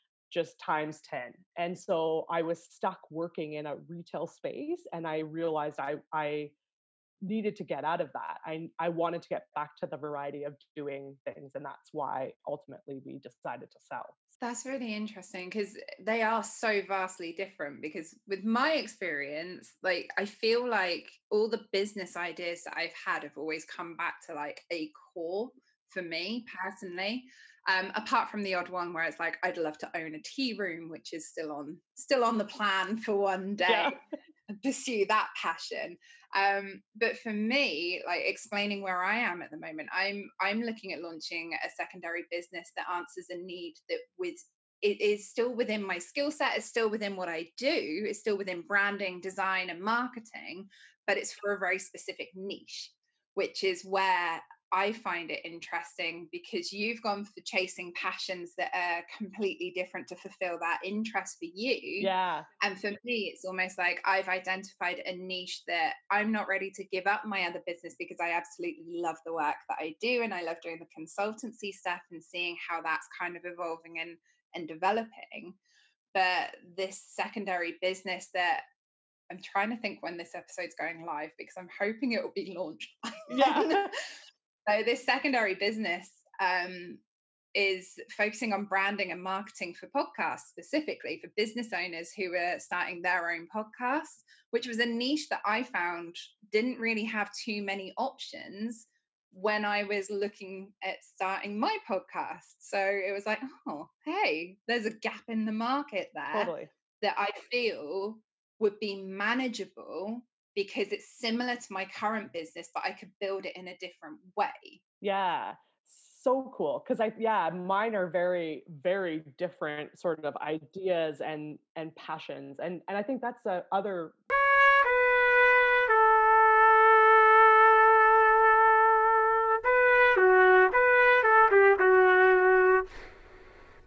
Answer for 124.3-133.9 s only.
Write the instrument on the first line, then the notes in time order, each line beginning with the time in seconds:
trumpet
124.30 C#5
124.85 B4
125.88 A4
129.64 B4
130.16 F#4
130.72 B4
131.23 A4
131.51 G4
131.79 F#4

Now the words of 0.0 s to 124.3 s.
just times 10 and so i was stuck working in a retail space and i realized i i needed to get out of that. I i wanted to get back to the variety of doing things and that's why ultimately we decided to sell. That's really interesting because they are so vastly different because with my experience like i feel like all the business ideas that i've had have always come back to like a core for me personally um, apart from the odd one where it's like i'd love to own a tea room which is still on still on the plan for one day. yeah. Pursue that passion. Um, but for me like explaining where i am at the moment i'm i'm looking at launching a secondary business that answers a need that with it is still within my skill set it's still within what i do it's still within branding design and marketing but it's for a very specific niche which is where I find it interesting because you've gone for chasing passions that are completely different to fulfill that interest for you. Yeah. And for me, it's almost like I've identified a niche that I'm not ready to give up my other business because I absolutely love the work that I do and I love doing the consultancy stuff and seeing how that's kind of evolving and and developing. But this secondary business that I'm trying to think when this episode's going live because I'm hoping it will be launched. Yeah. So this secondary business um, is focusing on branding and marketing for podcasts, specifically for business owners who are starting their own podcasts, which was a niche that I found didn't really have too many options when I was looking at starting my podcast. So it was like, oh, hey, there's a gap in the market there totally. that I feel would be manageable because it's similar to my current business, but I could build it in a different way. Yeah so cool because i yeah mine are very very different sort of ideas and and passions and and i think that's the other